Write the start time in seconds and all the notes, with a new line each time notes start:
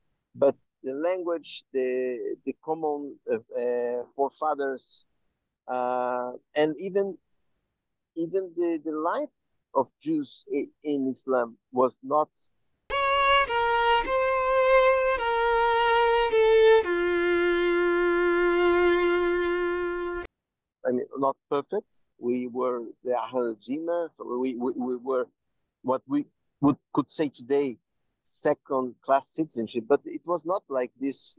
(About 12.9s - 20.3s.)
12.90 C#5
13.47 A#4
14.05 C5
15.18 A#4
16.30 A4
16.84 F4